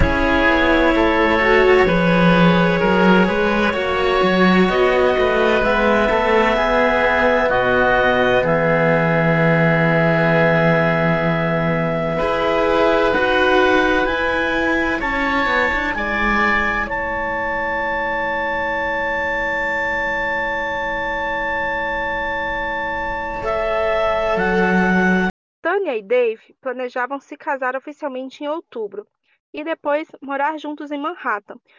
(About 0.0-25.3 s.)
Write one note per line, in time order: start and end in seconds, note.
0.00 0.46 C#4
0.00 1.39 E4
0.00 0.95 G#4
0.00 4.69 C#5
0.47 0.94 B3
0.95 1.85 A3
0.95 1.87 A4
1.40 1.87 F#4
1.85 2.79 F3
1.85 3.73 G#4
1.85 2.79 B4
2.79 3.28 F#3
2.79 3.26 A#4
3.27 3.73 G#3
3.27 3.73 B4
3.73 4.20 A#3
3.73 5.61 F#4
3.73 5.13 C#5
4.22 4.69 F#3
4.69 5.16 B3
4.69 5.63 D#5
5.18 5.61 A3
5.18 6.10 B4
5.61 6.08 G#3
5.61 12.20 B3
5.61 7.49 E5
6.10 6.56 A3
6.10 6.56 A4
6.56 7.49 B3
6.56 7.49 G#4
7.49 8.43 B2
7.49 8.43 F#4
7.49 8.43 D#5
8.43 12.18 E3
8.43 12.17 G#4
8.43 13.12 E5
12.17 13.12 E4
12.17 13.13 G#4
12.17 14.98 B4
13.12 14.05 D#4
13.12 14.04 F#4
13.12 14.05 F#5
14.04 23.42 E4
14.04 15.01 E4
14.04 14.99 G#5
14.99 15.46 C#4
14.99 15.93 C#5
14.99 15.94 A5
15.46 15.69 B3
15.73 15.95 D4
15.94 16.87 G#3
15.94 16.86 D5
15.94 16.88 G#5
16.86 24.36 A3
16.86 25.30 C#5
16.86 23.44 A5
23.42 25.30 A4
23.42 24.38 E5
24.36 25.30 F#3
24.36 25.30 F#5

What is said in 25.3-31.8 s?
Tanya e Dave planejavam se casar oficialmente em outubro e depois morar juntos em Manhattan,